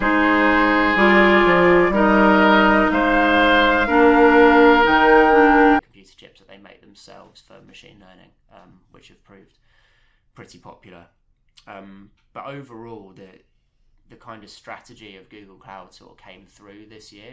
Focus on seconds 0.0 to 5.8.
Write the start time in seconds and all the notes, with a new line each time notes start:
0.00 G#3 D#4 G#4 C5
0.95 G3 F4 D5
1.45 F3
1.89 G3 D#4 A#4
1.96 D#5
2.91 G#3 C5 F5
3.87 A#3 D4 A#4
4.83 D#3 D#4 G5
5.31 D4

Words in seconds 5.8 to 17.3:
computer chips that they make themselves for machine learning, um, which have proved pretty popular. Um, but overall, the the kind of strategy of Google Cloud sort of came through this year